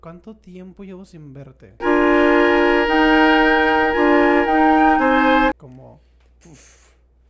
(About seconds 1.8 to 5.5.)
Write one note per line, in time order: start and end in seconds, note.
1.80 2.87 D4
1.80 2.86 F4
1.80 4.99 A#4
1.80 2.87 G#5
2.86 3.92 D#4
2.86 3.93 D#4
2.86 3.92 G5
3.92 4.45 D4
3.92 4.45 F4
3.92 4.45 G#5
4.45 4.98 D#4
4.45 5.52 D#4
4.45 4.98 G5
4.98 5.51 C4
4.98 5.52 C5
4.98 5.51 G#5